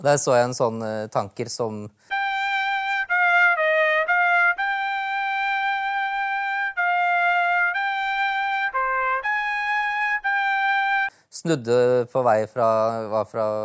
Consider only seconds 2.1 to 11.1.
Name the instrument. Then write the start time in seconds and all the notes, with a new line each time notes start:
trumpet
2.10 G5
3.09 F5
3.56 D#5
4.07 F5
4.57 G5
6.76 F5
7.74 G5
8.73 C5
9.22 G#5
10.23 G5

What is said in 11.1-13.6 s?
snudde på vei fra, var fra